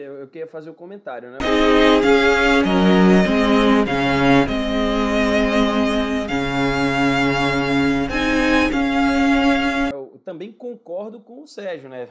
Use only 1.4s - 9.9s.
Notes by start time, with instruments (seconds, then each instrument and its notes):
1.40 cello C4, viola D#4, violin G#4 D#5
2.02 viola C#4, cello C#4, violin F5
2.64 cello F#3, violin A#4 D#5
3.24 cello G#3, viola C4, violin G#4
3.86 cello C#3, viola C#4, violin F5
4.46 cello G#3, viola C4, violin D#5
6.27 cello C#3, viola C#4, violin F5
8.08 cello C4, viola D#4, violin G#5
8.71 viola C#4, cello C#4, violin F5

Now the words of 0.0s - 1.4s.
Eu, eu queria fazer o um comentário, né?